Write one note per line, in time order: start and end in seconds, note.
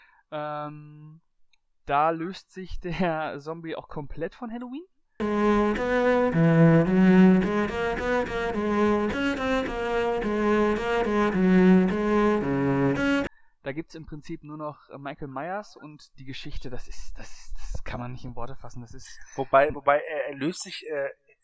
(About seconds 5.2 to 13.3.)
5.20 5.76 G#3
5.77 6.32 B3
6.33 6.86 E3
6.86 7.41 F#3
7.44 7.69 G#3
7.69 7.97 A#3
7.99 8.26 B3
8.27 8.54 A#3
8.54 9.09 G#3
9.13 9.37 C#4
9.37 9.65 C4
9.66 10.22 A#3
10.23 10.77 G#3
10.77 11.04 A#3
11.05 11.32 G#3
11.32 11.88 F#3
11.90 12.41 G#3
12.41 12.96 C#3
12.96 13.24 C#4